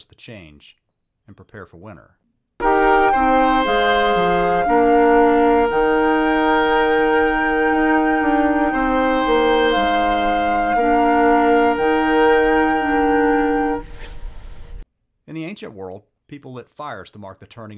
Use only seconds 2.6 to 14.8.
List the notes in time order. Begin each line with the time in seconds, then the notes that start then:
2.60 D#4 G4 A#4 G5
3.12 C4 D#4 C5
3.64 G#3 G#4 F5
4.14 F3
4.65 A#3 D4 A#4
5.69 D#3 D#4 G5
7.70 D#4
8.21 D4
8.72 C4 C5
9.26 A#3
9.71 G#3 F5
10.75 A#3 D4 A#4
11.77 D#3 D#4 G5
12.79 D4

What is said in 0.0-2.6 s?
the change and prepare for winter.